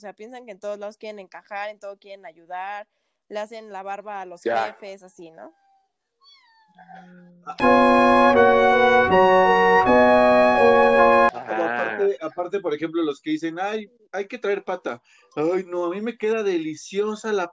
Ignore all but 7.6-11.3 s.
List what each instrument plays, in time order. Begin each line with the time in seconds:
7.60 tuba B3, trombone F4, horn C#5, trumpet G#5
8.31 tuba A#3, trombone F#4, trumpet F#5
8.71 horn B4
9.09 tuba F#3, horn C#5, trumpet A#5
9.45 horn A#4
9.85 tuba B3, horn D#5, trumpet G#5
10.55 tuba A#3, horn C#5
10.97 trombone F4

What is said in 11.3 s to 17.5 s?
aparte, aparte, por ejemplo, los que dicen, ay, hay que traer pata. Ay, no, a mí me queda deliciosa la